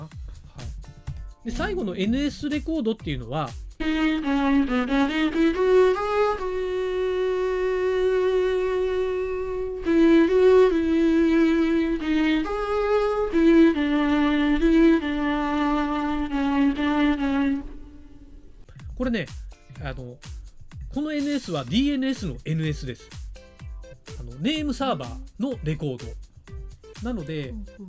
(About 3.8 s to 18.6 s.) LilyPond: \new Staff \with { instrumentName = "viola" } { \time 4/4 \tempo 4 = 139 dis'4 cis'4 b8 cis'8 dis'8 e'8 | fis'4 gis'4 fis'2~ | fis'1~ | fis'2 e'4 fis'4 |
e'2. dis'4 | gis'2 e'4 d'4~ | d'4 e'4 d'2~ | d'4 cis'4 d'4 cis'4 | }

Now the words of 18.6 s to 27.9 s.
これね、あの この NS は DNS の NS です。あのネームサーバーのレコード。なので、